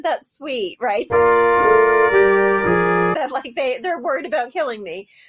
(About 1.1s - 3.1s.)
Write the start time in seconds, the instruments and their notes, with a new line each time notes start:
1.10 tuba A#3, trombone F4, horn A#4, trumpet D5
1.62 tuba A3
2.10 tuba G3, trombone G4
2.65 tuba F3, trombone G#4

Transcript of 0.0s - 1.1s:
that sweet, right?